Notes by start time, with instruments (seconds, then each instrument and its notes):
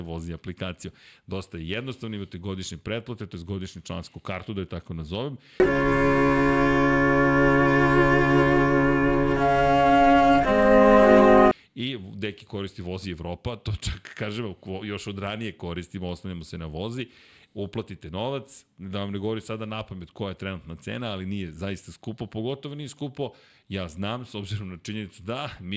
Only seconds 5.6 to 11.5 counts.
5.60 cello C#3 F4, flute G#4 C#5
9.36 cello C#4, flute F5
10.43 cello G#3 C4, flute D#5
10.99 flute F#4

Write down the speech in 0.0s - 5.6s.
vozi aplikaciju. Dosta je jednostavno, imate godišnje pretplate, to je godišnju člansku kartu, da je tako nazovem,